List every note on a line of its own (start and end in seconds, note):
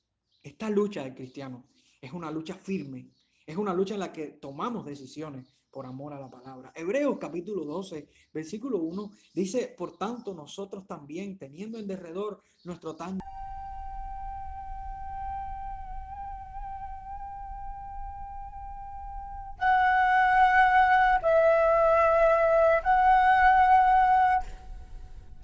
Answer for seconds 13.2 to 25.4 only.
13.20 19.58 G5
19.58 21.18 F#5
21.22 22.82 E5
22.83 24.43 F#5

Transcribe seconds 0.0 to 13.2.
Esta lucha del cristiano es una lucha firme, es una lucha en la que tomamos decisiones por amor a la palabra. Hebreos capítulo 12, versículo 1 dice, por tanto nosotros también, teniendo en derredor nuestro tan